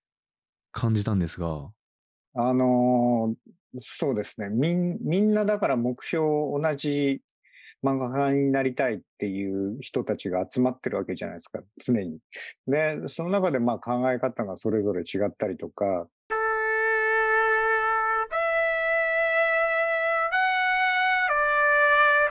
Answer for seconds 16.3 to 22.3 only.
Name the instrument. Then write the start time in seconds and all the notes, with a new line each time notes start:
trumpet
16.30 A4
18.31 E5
20.31 F#5
21.29 D5